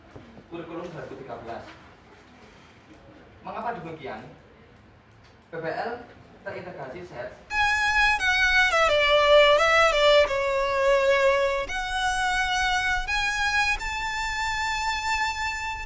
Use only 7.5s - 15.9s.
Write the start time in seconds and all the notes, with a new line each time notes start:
7.50 G#5
8.19 F#5
8.71 E5
8.88 D5
9.57 E5
9.91 D5
10.27 C#5
11.68 F#5
13.07 G#5
13.79 A5